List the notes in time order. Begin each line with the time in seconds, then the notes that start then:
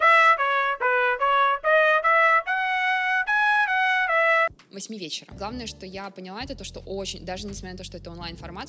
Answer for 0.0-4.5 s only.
0.00 E5
0.37 C#5
0.80 B4
1.19 C#5
1.63 D#5
2.02 E5
2.46 F#5
3.26 G#5
3.67 F#5
4.08 E5